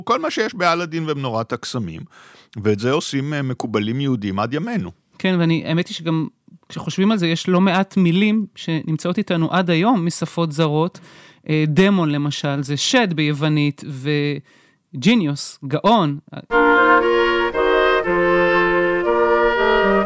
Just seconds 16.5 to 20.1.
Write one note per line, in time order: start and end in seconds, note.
16.50 17.50 A#3
16.50 16.76 D4
16.50 17.01 F4
16.50 16.76 A#4
16.76 16.99 D#4
16.76 17.00 C5
16.99 17.50 F4
16.99 17.52 A#4
16.99 17.51 C#5
17.52 18.03 D#3
17.52 18.02 F#4
17.52 18.03 C5
17.52 18.04 D#5
18.02 19.05 F3
18.02 19.54 F4
18.02 19.04 A4
18.02 19.03 C5
19.03 19.56 A#3
19.03 20.05 A#4
19.03 19.53 D5
19.54 19.81 A3
19.54 20.05 G4
19.54 20.05 D#5
19.81 20.05 G3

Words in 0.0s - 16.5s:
כל מה שיש באלאדין ומנורת הקסמים, ואת זה עושים אה, מקובלים יהודים עד ימינו. כן, ואני, האמת היא שגם כשחושבים על זה, יש לא מעט מילים שנמצאות איתנו עד היום משפות זרות. אה, דמון למשל, זה שד ביוונית, וג'יניוס, גאון,